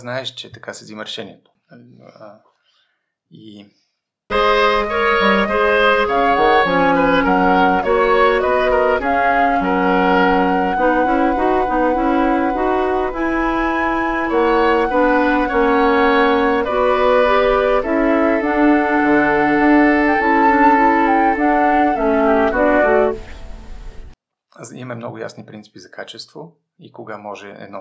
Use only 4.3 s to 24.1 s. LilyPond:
<<
  \new Staff \with { instrumentName = "flute" } { \time 4/4 \tempo 4 = 102 dis''2. f''8 fis''8 | gis''4 fis''4 cis''4 dis''4 | f''4 fis''2.~ | fis''2. gis''4~ |
gis''4 fis''2.~ | fis''4 d''2 e''4 | fis''2~ fis''8. g''16 a''4~ | a''8 g''8 fis''4 e''4 d''4 | }
  \new Staff \with { instrumentName = "oboe" } { \time 4/4 c''4 cis''4 c''4 cis''4~ | cis''8 b'8 ais'4 cis''4 b'8 ais'8 | gis'4 ais'2 b'4~ | b'1~ |
b'4 cis''4 b'4 cis''4~ | cis''4 b'2 a'4~ | a'1~ | a'2~ a'8 g'8 fis'4 | }
  \new Staff \with { instrumentName = "clarinet" } { \time 4/4 gis'4 ais'4 gis'2 | cis'2 fis'2 | cis'2. dis'8 e'8 | fis'8 dis'8 e'4 fis'4 e'4~ |
e'2 d'4 cis'4~ | cis'4 fis'4 g'4 e'4 | d'2. e'8 d'8 | e'4 d'4 cis'4 d'8 fis'8 | }
  \new Staff \with { instrumentName = "bassoon" } { \time 4/4 gis4. g8 gis4 cis8 dis8 | f4 fis4 ais4 b4 | cis'4 fis2 b8 cis'8 | dis'8 b8 cis'4 dis'4 e'4~ |
e'4 ais4 b4 ais4~ | ais4 b2 cis'4 | d'4 d4 d'4 cis'4~ | cis'4 d'4 a4 b8 a8 | }
>>